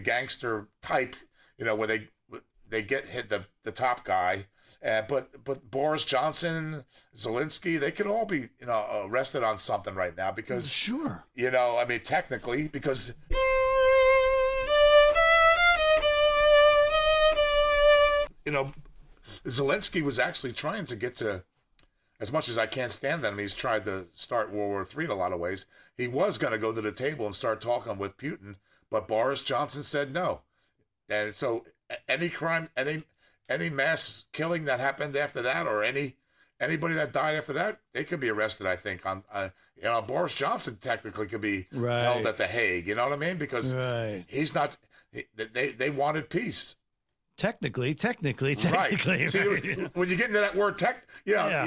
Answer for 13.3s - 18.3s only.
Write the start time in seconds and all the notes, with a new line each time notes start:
13.33 C5
14.66 D5
15.14 E5
15.56 F5
15.76 D#5
16.01 D5
16.89 D#5
17.35 D5